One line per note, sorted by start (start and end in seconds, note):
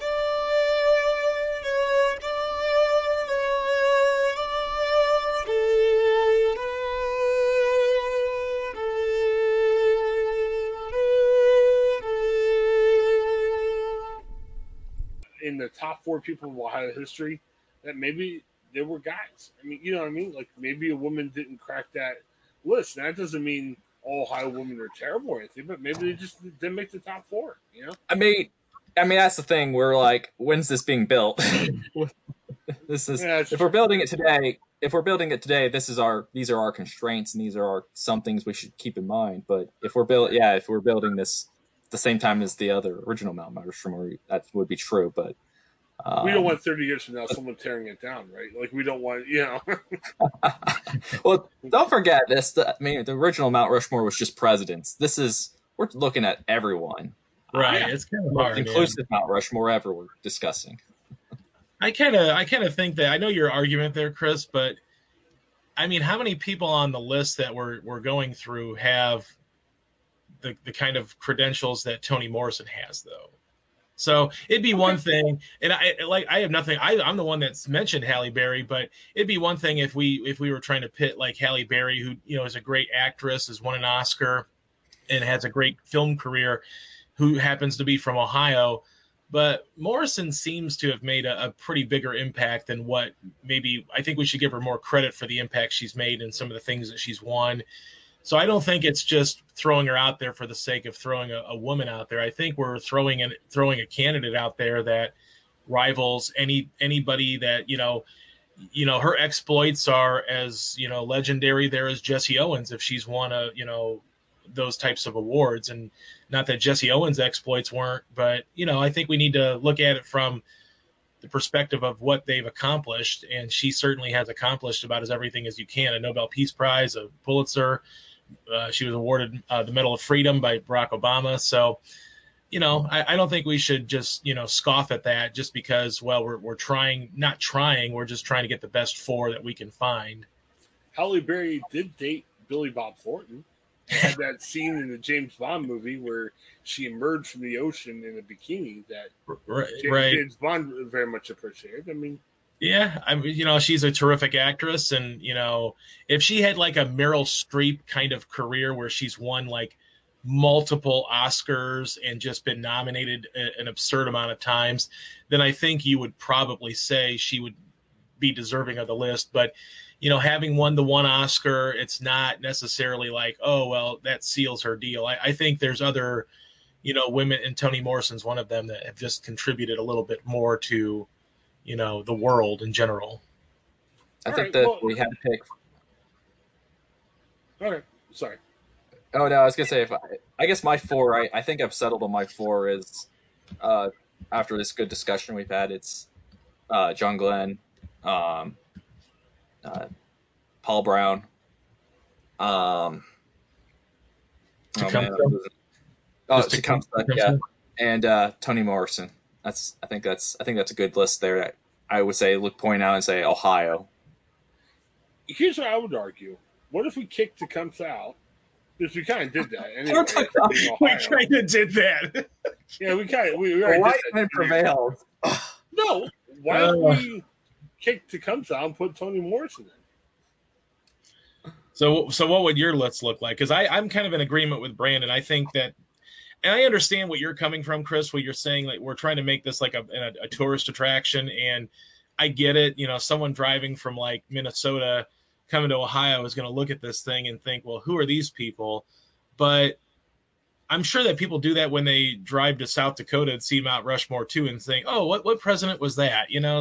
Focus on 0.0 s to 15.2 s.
0.00 1.63 D5
1.63 2.17 C#5
2.21 3.27 D5
3.27 4.36 C#5
4.36 5.45 D5
5.46 6.56 A4
6.56 8.74 B4
8.74 10.91 A4
10.91 12.00 B4
12.00 14.18 A4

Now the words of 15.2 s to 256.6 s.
in the top four people of Ohio history that maybe there were guys? I mean, you know what I mean? Like maybe a woman didn't crack that list. And that doesn't mean all Ohio women are terrible or anything, but maybe they just didn't make the top four. You know? I mean, I mean that's the thing. We're like, when's this being built? this is Yeah, if we're building it today. If we're building it today, this is our these are our constraints and these are our some things we should keep in mind. But if we're build, yeah, if we're building this the same time as the other original Mount Rushmore, that would be true. But um, we don't want 30 years from now someone tearing it down, right? Like we don't want, you know. well, don't forget this. The, I mean, the original Mount Rushmore was just presidents. This is we're looking at everyone, Right. yeah. It's kind of most hard. yeah. inclusive Mount Rushmore ever we're discussing. I kind of, I kind of think that I know your argument there, Chris, but I mean, how many people on the list that we're we're going through have the the kind of credentials that Toni Morrison has, though? So it'd be one thing, and I like I have nothing. I, I'm the one that's mentioned Halle Berry, but it'd be one thing if we if we were trying to pit like Halle Berry, who you know is a great actress, has won an Oscar, and has a great film career, who happens to be from Ohio but Morrison seems to have made a, a pretty bigger impact than what maybe I think we should give her more credit for the impact she's made and some of the things that she's won. So I don't think it's just throwing her out there for the sake of throwing a, a woman out there. I think we're throwing an, throwing a candidate out there that rivals any anybody that you know. You know her exploits are as you know legendary there as Jesse Owens if she's won a you know those types of awards and not that Jesse Owens' exploits weren't, but you know, I think we need to look at it from the perspective of what they've accomplished, and she certainly has accomplished about as everything as you can: a Nobel Peace Prize, a Pulitzer. Uh, she was awarded uh, the Medal of Freedom by Barack Obama. So, you know, I, I don't think we should just you know scoff at that just because well we're we're trying not trying we're just trying to get the best four that we can find. Halle Berry did date Billy Bob Thornton. Had that scene in the James Bond movie where she emerged from the ocean in a bikini that Right, James, right. James Bond very much appreciated. I mean, Yeah, I you know, she's a terrific actress, and you know, if she had like a Meryl Streep kind of career where she's won like multiple Oscars and just been nominated an absurd amount of times, then I think you would probably say she would be deserving of the list. But you know, having won the one Oscar, it's not necessarily like, oh well, that seals her deal. I, I think there's other, you know, women, and Toni Morrison's one of them that have just contributed a little bit more to you know the world in general. I All think right, that well- we had to pick. okay, sorry. Oh no, I was gonna say if I, I guess my four. I, I think I've settled on my four. Is uh, after this good discussion we've had, it's uh, John Glenn, um, uh, Paul Brown, um, oh man, oh Just Tecumseh, Tecumseh? yeah, and uh, Toni Morrison. That's I think that's I think that's a good list there. That I would say look point out and say Ohio. Here's what I would argue: What if we kicked Tecumseh out? Because we kind of did that anyway. Don't take that. in We Ohio. kind of did that. Yeah, we kind of we, we already White did that. man prevailed. No, why don't Uh. we kick Tecumseh out and put Toni Morrison in? So, so what would your list look like? Because I'm kind of in agreement with Brandon. I think that and I understand what you're coming from, Chris. What you're saying, like we're trying to make this like a, a, a tourist attraction, and I get it. You know, someone driving from like Minnesota coming to Ohio is going to look at this thing and think, well, who are these people? But I'm sure that people do that when they drive to South Dakota and see Mount Rushmore too, and think, "Oh, what what president was that?" You know.